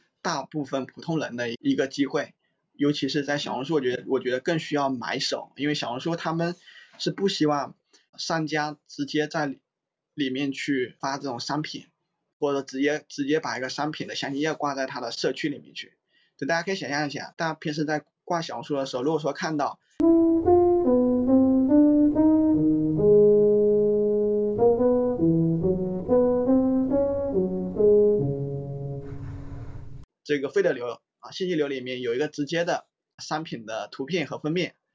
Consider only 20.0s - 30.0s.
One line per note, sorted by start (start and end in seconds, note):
20.00 20.43 E4
20.45 20.84 F4
20.84 21.26 B3
21.26 21.68 C4
21.68 22.11 D4
22.15 22.54 D#4
22.54 22.97 D#3
22.97 24.56 G#3
24.58 24.78 A#3
24.78 25.18 B3
25.18 25.60 E3
25.61 26.04 F#3
26.08 26.46 B3
26.46 26.88 C4
26.90 27.32 C#4
27.32 27.75 F#3
27.76 28.19 G#3
28.19 29.04 C#3